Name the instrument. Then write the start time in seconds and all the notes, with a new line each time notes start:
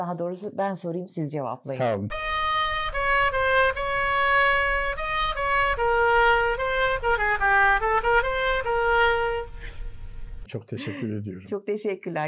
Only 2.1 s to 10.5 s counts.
oboe
2.10 D#5
2.93 C#5
3.32 C5
3.75 C#5
4.96 D#5
5.35 C#5
5.77 A#4
6.57 C5
7.02 A#4
7.17 G#4
7.39 G4
7.80 A4
8.02 A#4
8.22 C5
8.64 A#4